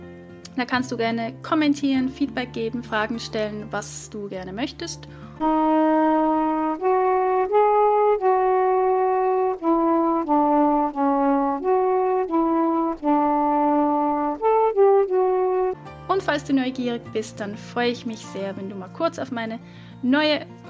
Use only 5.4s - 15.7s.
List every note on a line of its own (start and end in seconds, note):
5.40 6.77 D#4
6.78 7.47 F#4
7.48 8.17 G#4
8.17 9.55 F#4
9.58 10.24 E4
10.24 10.91 D4
10.91 11.59 C#4
11.59 12.26 F#4
12.26 12.95 E4
12.99 14.37 D4
14.39 14.72 A4
14.72 15.05 G4
15.05 15.74 F#4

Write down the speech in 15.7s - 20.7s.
Und falls du neugierig bist, dann freue ich mich sehr, wenn du mal kurz auf meine neue